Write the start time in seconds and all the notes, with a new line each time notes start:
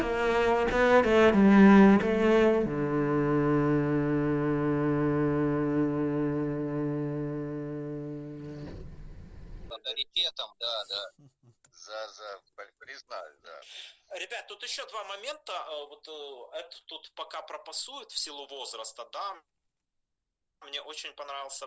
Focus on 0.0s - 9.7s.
0.00 A#3
0.71 B3
1.04 A3
1.33 G3
2.01 A3
2.65 D3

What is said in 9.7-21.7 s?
авторитетом, да, да. За, за, признаю, да. Ребят, тут еще два момента. Э, вот э, это тут пока пропасует в силу возраста, да. Мне очень понравился